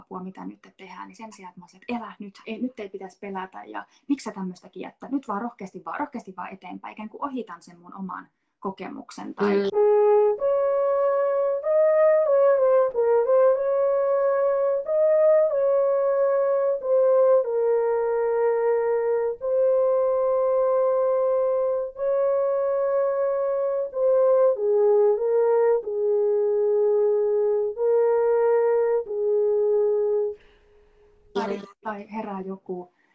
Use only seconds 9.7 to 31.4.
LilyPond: \new Staff \with { instrumentName = "horn" } { \time 4/4 \tempo 4 = 93 gis'4 cis''2 dis''4 | cis''8 c''8 ais'8 c''8 cis''2 | dis''4 cis''2 c''4 | ais'2. c''4~ |
c''2. cis''4~ | cis''2 c''4 gis'4 | ais'4 gis'2. | ais'2 gis'2 | }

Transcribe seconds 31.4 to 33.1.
tai, tai herää joku